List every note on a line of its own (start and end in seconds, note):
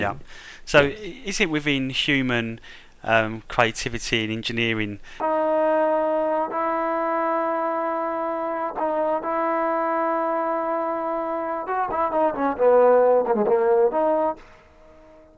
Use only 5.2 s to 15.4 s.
5.20 6.50 D#4
6.50 8.74 E4
8.78 9.22 D#4
9.22 11.66 E4
11.66 11.89 F#4
11.90 12.11 E4
12.11 12.34 D#4
12.34 12.56 C#4
12.57 13.24 B3
13.26 13.34 A#3
13.34 13.45 G#3
13.47 13.91 A#3
13.91 14.35 D#4